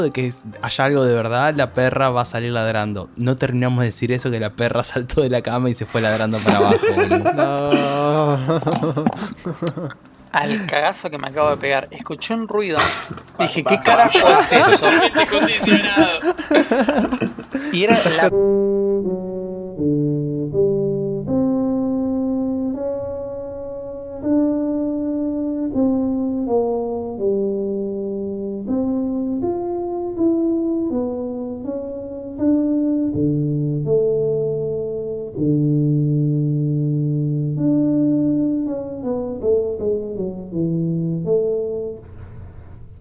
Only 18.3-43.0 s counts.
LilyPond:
\new Staff \with { instrumentName = "tuba" } { \time 4/4 \tempo 4 = 81 g4 fis4 d4 g4 | c'2 cis'2 | d'2 c'4 ais4 | g2 c'4 f'4 |
e'4 b4 cis'4 d'4 | d4 a2 d4~ | d2 d'4. cis'8 | b8 a8 gis8 fis8 e4 a4 | }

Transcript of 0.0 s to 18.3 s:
de que haya algo de verdad, la perra va a salir ladrando. No terminamos de decir eso, que la perra saltó de la cama y se fue ladrando para abajo. No. Al cagazo que me acabo de pegar. Escuché un ruido. Dije, ¿qué carajo es eso? Y era la